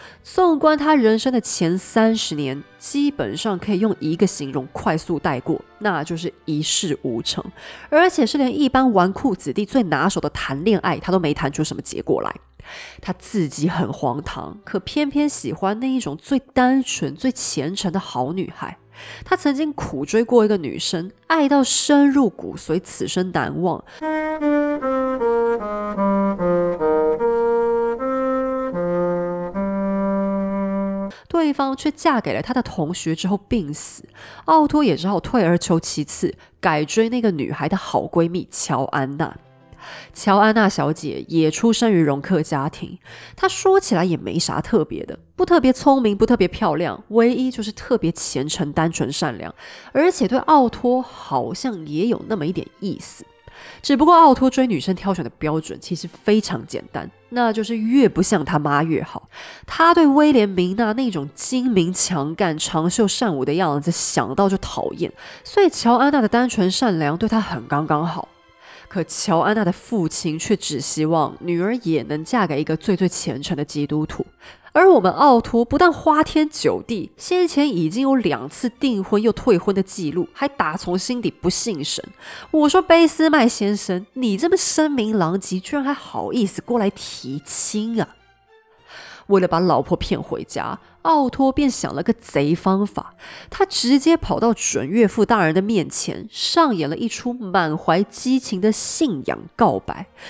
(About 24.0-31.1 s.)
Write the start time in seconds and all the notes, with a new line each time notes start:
24.01 D#4
24.39 D4
24.81 C4
25.18 A#3
25.58 G#3
25.95 G3
26.38 F3
26.78 D#3
27.18 A#3
27.97 C4
28.72 F3
29.53 G3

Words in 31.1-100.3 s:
对方却嫁给了他的同学之后病死，奥托也只好退而求其次，改追那个女孩的好闺蜜乔安娜。乔安娜小姐也出生于容克家庭，她说起来也没啥特别的，不特别聪明，不特别漂亮，唯一就是特别虔诚、单纯、善良，而且对奥托好像也有那么一点意思。只不过奥托追女生挑选的标准其实非常简单，那就是越不像他妈越好。他对威廉明娜那种精明强干、长袖善舞的样子想到就讨厌，所以乔安娜的单纯善良对他很刚刚好。可乔安娜的父亲却只希望女儿也能嫁给一个最最虔诚的基督徒。而我们奥托不但花天酒地，先前已经有两次订婚又退婚的记录，还打从心底不信神。我说贝斯麦先生，你这么声名狼藉，居然还好意思过来提亲啊？为了把老婆骗回家，奥托便想了个贼方法。他直接跑到准岳父大人的面前，上演了一出满怀激情的信仰告白。